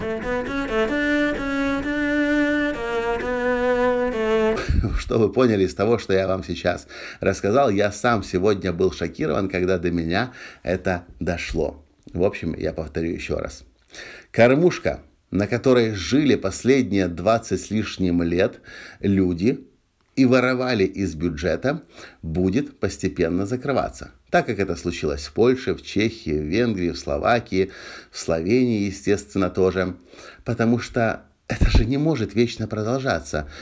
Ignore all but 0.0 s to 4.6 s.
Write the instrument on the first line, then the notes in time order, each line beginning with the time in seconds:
cello
0.00 A3
0.22 B3
0.47 C#4
0.68 A3
0.88 D4
1.37 C#4
1.83 D4
2.74 A#3
3.21 B3
4.12 A3